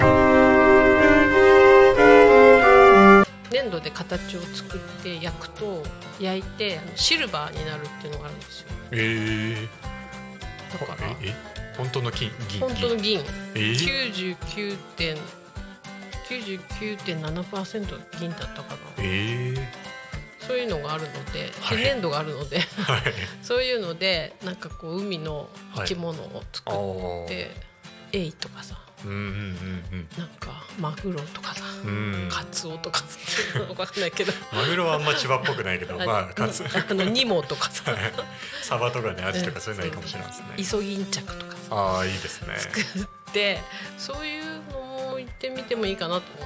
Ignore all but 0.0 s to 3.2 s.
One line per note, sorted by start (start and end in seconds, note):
0.00 0.98 C4
0.00 1.28 D#4
0.00 1.30 G4
0.00 1.96 C5
0.99 1.30 D4
1.30 1.95 D#4
1.30 1.95 G4
1.30 1.95 C5
1.95 2.28 D4
1.95 2.60 G#4
1.95 2.28 B4
1.95 3.24 F5
2.28 2.60 C4
2.28 2.60 C5
2.60 2.92 B3
2.60 3.24 G4
2.60 3.24 D5
2.92 3.24 G3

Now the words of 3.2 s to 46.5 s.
粘土で形を作って焼くと焼いてあのシルバーになるっていうのがあるんですよ。えー、だからええ本当の金銀本当の銀。えー、99点 99.7%銀だったかな。えー、そういうのがあるので、はい。で粘土があるのではい。そういうのでなんかこう海の生き物を作あって、エイとかさうんうんうんなんかマグロとかさ、うん。うんカツオとかさ分かんないけど。マグロはあんま千葉っぽくないけどまあカツ。あのニモとかさ。サバとかねアジとかそういうのはいいかもしれないですね。イソギンチャクとかさ。ああいいですね。作ってそういうのも行ってみてもいいかなと